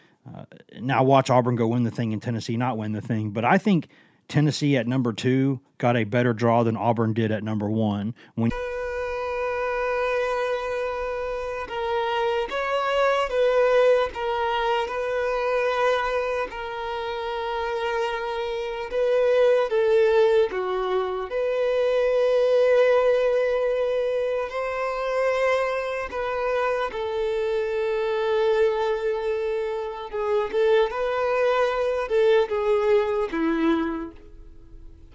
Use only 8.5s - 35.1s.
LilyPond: \new Staff \with { instrumentName = "violin" } { \time 4/4 \tempo 4 = 75 b'1 | ais'4 cis''4 b'4 ais'4 | b'2 ais'2~ | ais'4 b'4 a'4 fis'4 |
b'1 | c''2 b'4 a'4~ | a'2. gis'8 a'8 | b'4. a'8 gis'4 e'4 | }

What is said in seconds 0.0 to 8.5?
uh, now watch Auburn go win the thing in Tennessee, not win the thing, but I think Tennessee at number two got a better draw than Auburn did at number one when